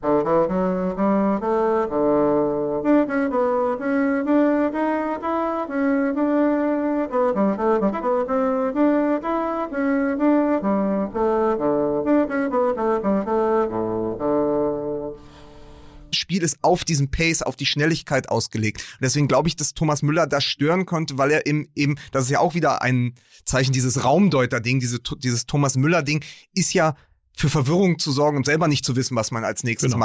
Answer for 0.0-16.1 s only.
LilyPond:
\new Staff \with { instrumentName = "bassoon" } { \time 4/4 \tempo 4 = 127 d8 e8 fis4 g4 a4 | d2 d'8 cis'8 b4 | cis'4 d'4 dis'4 e'4 | cis'4 d'2 b8 g8 |
a8 g16 e'16 b8 c'4 d'4 e'8~ | e'8 cis'4 d'4 g4 a8~ | a8 d4 d'8 cis'8 b8 a8 g8 | a4 a,4 d2 | }